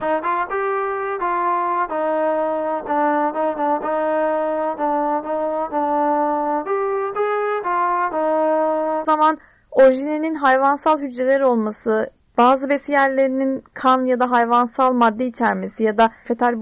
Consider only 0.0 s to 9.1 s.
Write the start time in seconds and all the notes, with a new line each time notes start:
0.01 D#4
0.23 F4
0.50 G4
1.20 F4
1.89 D#4
2.87 D4
3.34 D#4
3.56 D4
3.82 D#4
4.77 D4
5.23 D#4
5.70 D4
6.65 G4
7.15 G#4
7.63 F4
8.11 D#4